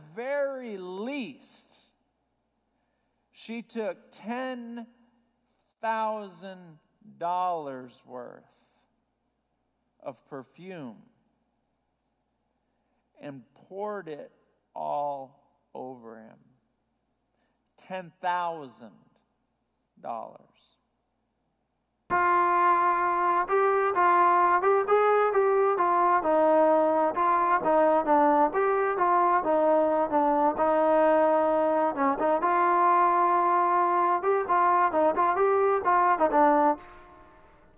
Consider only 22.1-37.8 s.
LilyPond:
\new Staff \with { instrumentName = "trombone" } { \time 4/4 \tempo 4 = 131 f'2. g'4 | f'4. g'8 gis'4 g'4 | f'4 dis'2 f'4 | dis'4 d'4 g'4 f'4 |
dis'4. d'4 dis'4.~ | dis'4. cis'8 dis'8 f'4.~ | f'2~ f'8 g'8 f'4 | dis'8 f'8 g'4 f'8. dis'16 d'4 | }